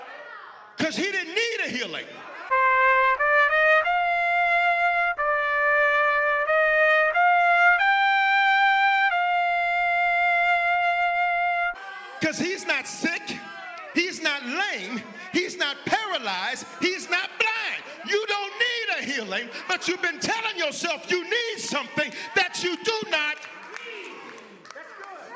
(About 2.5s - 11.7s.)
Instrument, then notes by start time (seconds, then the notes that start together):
trumpet
2.50 C5
3.18 D5
3.49 D#5
3.84 F5
5.17 D5
6.46 D#5
7.13 F5
7.78 G5
9.10 F5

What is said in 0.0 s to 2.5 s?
Because he didn't need a healing.